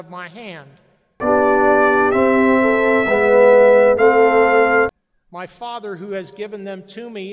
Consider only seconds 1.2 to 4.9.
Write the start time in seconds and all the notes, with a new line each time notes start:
1.20 B3 D4 G4 D5
2.11 C4 E5
2.61 A4
3.06 G#3 B3 B4
3.95 A3 C4 A4 F5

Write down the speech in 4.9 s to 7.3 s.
My Father who has given them to me